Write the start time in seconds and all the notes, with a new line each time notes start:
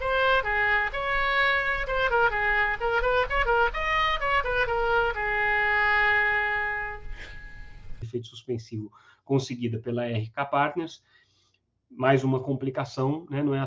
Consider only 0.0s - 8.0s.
0.00 C5
0.43 G#4
0.92 C#5
1.87 C5
2.10 A#4
2.30 G#4
2.80 A#4
3.02 B4
3.29 C#5
3.45 A#4
3.73 D#5
4.19 C#5
4.44 B4
4.66 A#4
5.14 G#4